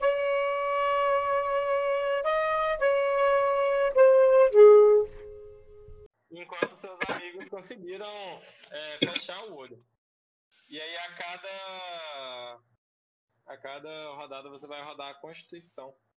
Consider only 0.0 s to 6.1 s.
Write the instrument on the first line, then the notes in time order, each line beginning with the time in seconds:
saxophone
0.00 C#5
2.23 D#5
2.78 C#5
3.94 C5
4.50 G#4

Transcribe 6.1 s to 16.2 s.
Enquanto seus amigos conseguiram é, fechar o olho. E aí a cada a cada rodada você vai rodar a Constituição